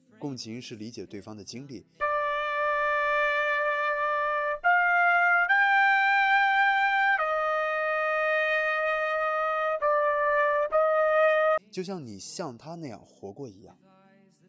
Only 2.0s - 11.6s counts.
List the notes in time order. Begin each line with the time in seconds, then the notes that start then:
2.00 D5
4.63 F5
5.48 G5
7.18 D#5
9.80 D5
10.72 D#5